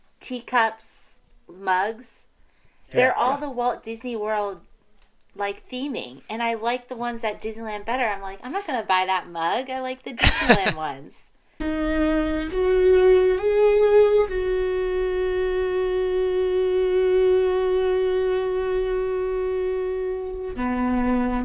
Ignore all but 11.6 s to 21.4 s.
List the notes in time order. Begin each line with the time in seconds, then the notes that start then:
11.60 D#4
12.51 F#4
13.38 G#4
14.28 F#4
20.55 B3